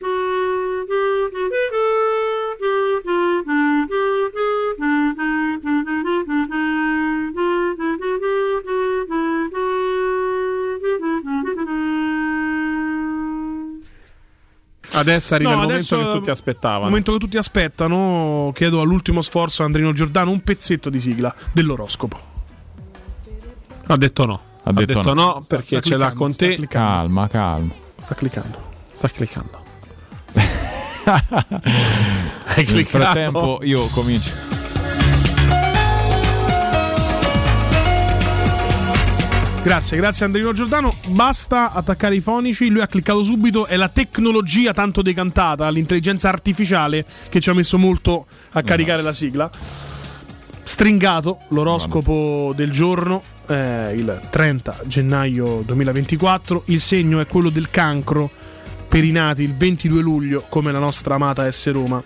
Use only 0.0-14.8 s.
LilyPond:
\new Staff \with { instrumentName = "clarinet" } { \time 4/4 \tempo 4 = 139 fis'2 g'4 fis'8 b'8 | a'2 g'4 f'4 | d'4 g'4 gis'4 d'4 | dis'4 d'8 dis'8 f'8 d'8 dis'4~ |
dis'4 f'4 e'8 fis'8 g'4 | fis'4 e'4 fis'2~ | fis'4 g'8 e'8 cis'8 fis'16 e'16 dis'4~ | dis'1 | }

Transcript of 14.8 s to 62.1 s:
Adesso arriva No, il momento che tutti aspettavano. Il momento che tutti aspettano, chiedo all'ultimo sforzo a Andrino Giordano un pezzetto di sigla dell'oroscopo. Ha detto no. Ha detto no. no perché Sta ce l'ha con te. Calma, calma. Sta cliccando. Sta cliccando. Nel cliccato? frattempo io comincio. Grazie, grazie Andrino Giordano. Basta attaccare i fonici. Lui ha cliccato subito. È la tecnologia tanto decantata, l'intelligenza artificiale che ci ha messo molto a caricare la sigla. Stringato l'oroscopo del giorno, eh, il 30 gennaio 2024. Il segno è quello del cancro per i nati il 22 luglio, come la nostra amata S Roma.